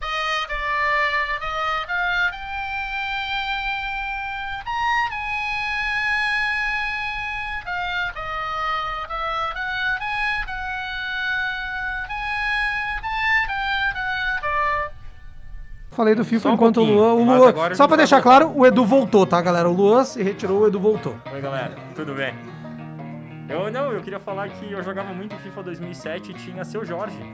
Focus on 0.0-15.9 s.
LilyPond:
\new Staff \with { instrumentName = "oboe" } { \time 4/4 \tempo 4 = 129 dis''4 d''2 dis''4 | f''4 g''2.~ | g''2 ais''4 gis''4~ | gis''1~ |
gis''8 f''4 dis''2 e''8~ | e''8 fis''4 gis''4 fis''4.~ | fis''2 gis''2 | a''4 g''4 fis''4 d''4 | }